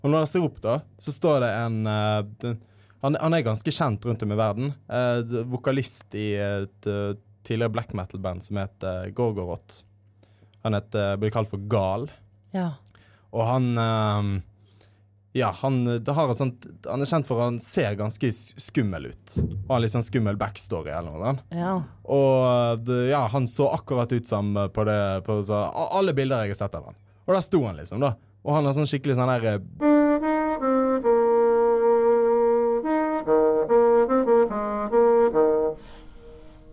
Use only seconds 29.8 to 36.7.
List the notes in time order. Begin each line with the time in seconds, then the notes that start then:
29.80 D4
30.20 D#4
30.60 C4
31.03 A#3
32.82 D#4
33.25 D#3
33.67 A#3
34.07 C4
34.25 A#3
34.49 G#3
34.90 A#3
35.32 D#3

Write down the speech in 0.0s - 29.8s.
Og når jeg ser opp, da, så står det en uh, den, han, han er ganske kjent rundt om i verden. Eh, vokalist i et uh, tidligere black metal-band som heter Gorgoroth. Han heter, blir kalt for Gal. ja. Og han eh, Ja, han, det har et sånt, han er kjent for at han ser ganske skummel ut. Og har litt sånn skummel backstory eller noe. ja. Og ja, han så akkurat ut som eh, på, det, på så, alle bilder jeg har sett av han. Og der sto han, liksom. da Og han har sånn skikkelig sånn der eh,